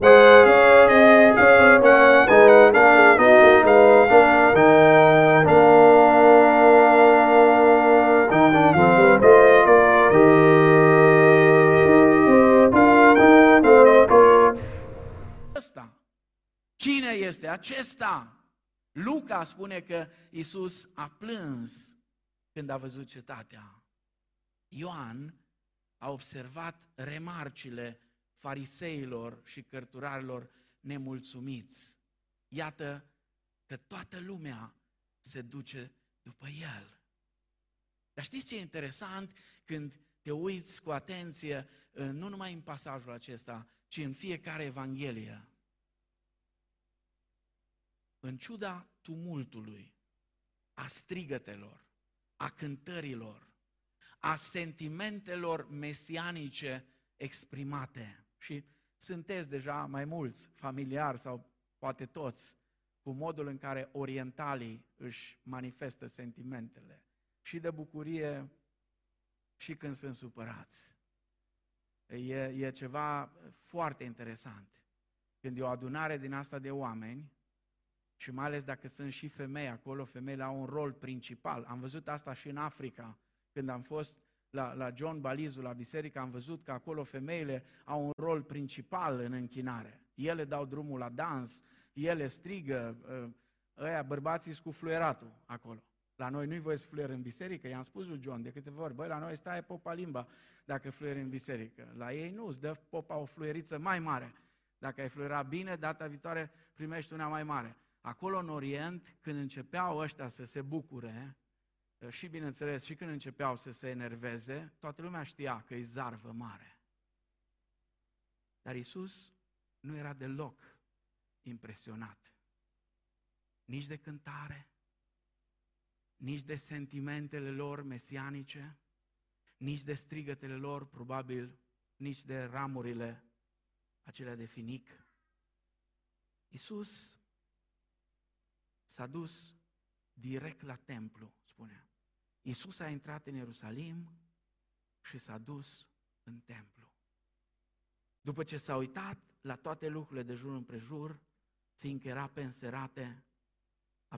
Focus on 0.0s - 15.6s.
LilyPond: <<
  \new Staff \with { instrumentName = "trumpet" } { \time 4/4 \tempo 4 = 132 fis''4 f''4 dis''4 f''4 | fis''4 gis''8 fis''8 f''4 dis''4 | f''2 g''2 | f''1~ |
f''2~ f''16 g''4 f''8.~ | f''16 dis''4 d''4 dis''4.~ dis''16~ | dis''1 | f''4 g''4 f''8 dis''8 cis''4 | }
  \new Staff \with { instrumentName = "horn" } { \time 4/4 c''4 cis''4 dis''4 cis''4~ | cis''4 b'4 ais'8 gis'8 fis'4 | b'4 ais'2.~ | ais'1~ |
ais'2.~ ais'16 a'8 b'16~ | b'16 c''4 ais'2~ ais'8.~ | ais'2. c''4 | ais'2 c''4 ais'4 | }
  \new Staff \with { instrumentName = "trombone" } { \time 4/4 gis'1 | cis'4 dis'4 d'4 dis'4~ | dis'4 d'4 dis'2 | d'1~ |
d'2~ d'16 dis'8 d'8 c'8.~ | c'16 f'2 g'4.~ g'16~ | g'1 | f'4 dis'4 c'4 f'4 | }
  \new Staff \with { instrumentName = "tuba" } { \time 4/4 gis4 cis'4 c'4 cis'8 c'8 | ais4 gis4 ais4 b8 ais8 | gis4 ais4 dis2 | ais1~ |
ais2~ ais16 dis4 f8 g16~ | g16 a4 ais4 dis4.~ dis16~ | dis2 dis'4 c'4 | d'4 dis'4 a4 ais4 | }
>>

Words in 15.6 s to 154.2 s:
ăsta? Cine este acesta? Luca spune că Isus a plâns când a văzut cetatea. Ioan a observat remarcile fariseilor și cărturarilor nemulțumiți. Iată că toată lumea se duce după el. Dar știți ce e interesant când te uiți cu atenție, nu numai în pasajul acesta, ci în fiecare Evanghelie. În ciuda tumultului, a strigătelor, a cântărilor, a sentimentelor mesianice exprimate. Și sunteți deja mai mulți familiari sau poate toți cu modul în care orientalii își manifestă sentimentele și de bucurie și când sunt supărați. E, e ceva foarte interesant. Când e o adunare din asta de oameni, și mai ales dacă sunt și femei acolo, femeile au un rol principal. Am văzut asta și în Africa, când am fost la, la John Balizu, la biserică, am văzut că acolo femeile au un rol principal în închinare. Ele dau drumul la dans, ele strigă, ă, ăia bărbații cu fluieratul acolo. La noi nu-i voie să fluier în biserică, i-am spus lui John de câteva ori, băi, la noi stai popa limba dacă fluieri în biserică. La ei nu, îți dă popa o fluieriță mai mare. Dacă ai fluiera bine, data viitoare primești una mai mare. Acolo în Orient, când începeau ăștia să se bucure, și bineînțeles, și când începeau să se enerveze, toată lumea știa că e zarvă mare. Dar Isus nu era deloc impresionat. Nici de cântare, nici de sentimentele lor mesianice, nici de strigătele lor, probabil, nici de ramurile acelea de finic. Isus s-a dus direct la templu, spunea. Isus a intrat în Ierusalim și s-a dus în templu. După ce s-a uitat la toate lucrurile de jur împrejur, fiindcă era pe înserate, a